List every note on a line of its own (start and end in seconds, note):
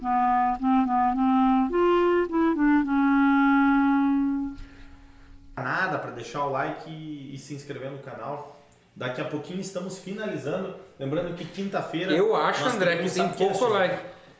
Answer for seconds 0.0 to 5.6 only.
0.00 0.57 B3
0.59 0.85 C4
0.85 1.14 B3
1.14 1.69 C4
1.69 2.26 F4
2.29 2.55 E4
2.55 2.83 D4
2.83 4.54 C#4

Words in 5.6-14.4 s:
nada para deixar o like e, e se inscrever no canal. Daqui a pouquinho estamos finalizando. Lembrando que quinta-feira. Eu acho, André, que tem pouco like.